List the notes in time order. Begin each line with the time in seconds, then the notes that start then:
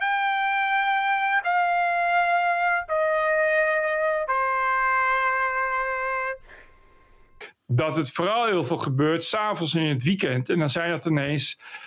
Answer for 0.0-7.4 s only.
0.00 G5
1.44 F5
2.88 D#5
4.27 C5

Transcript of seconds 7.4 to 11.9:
dat het vooral heel veel gebeurt s'avonds en in het weekend. En dan zijn dat ineens